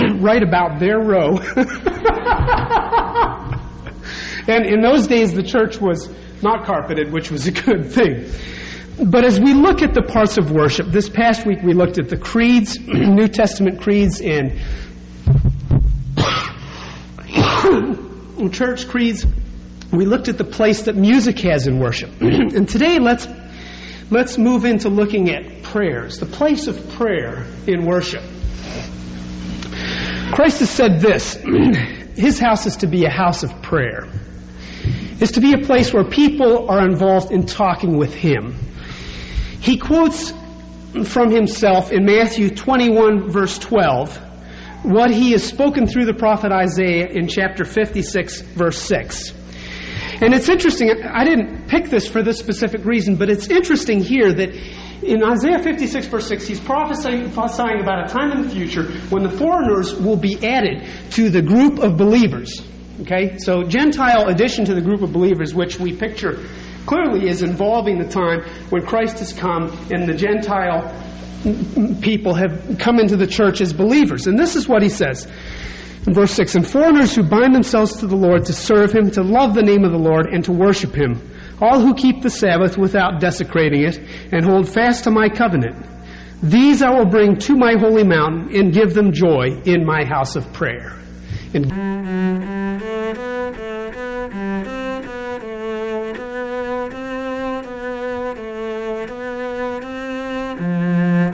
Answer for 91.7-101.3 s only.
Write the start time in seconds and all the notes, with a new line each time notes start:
91.70 G3
92.04 F#3
92.44 G3
92.80 A3
93.15 B3
93.56 A3
93.93 B3
94.31 G3
94.65 C4
95.06 B3
95.40 A3
96.16 B3
96.91 C4
97.64 B3
98.36 A3
99.08 B3
99.82 C4
100.58 F3